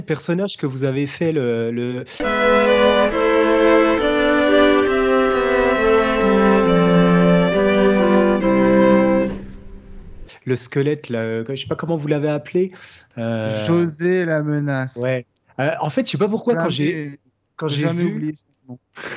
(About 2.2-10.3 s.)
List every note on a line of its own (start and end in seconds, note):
2.20 3.11 G#3
2.20 3.09 B3
2.20 3.08 B4
2.20 2.66 E5
2.66 3.10 D5
3.09 3.97 A3
3.09 3.98 E4
3.09 4.43 A4
3.09 3.99 C5
3.97 4.85 B3
3.97 4.86 D4
3.97 4.88 D5
4.46 5.78 G4
4.86 7.51 C4
4.86 5.31 C4
4.86 6.65 E5
5.32 5.76 B3
5.76 6.20 A3
5.76 7.51 A4
6.21 6.63 G3
6.63 7.52 F3
6.63 8.40 D5
7.51 8.40 G3
7.51 8.40 B3
7.51 7.95 G4
7.97 8.39 F4
8.39 9.29 C3
8.39 9.28 G3
8.39 9.27 E4
8.39 9.28 C5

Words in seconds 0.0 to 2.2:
le personnage que vous avez fait, le, le,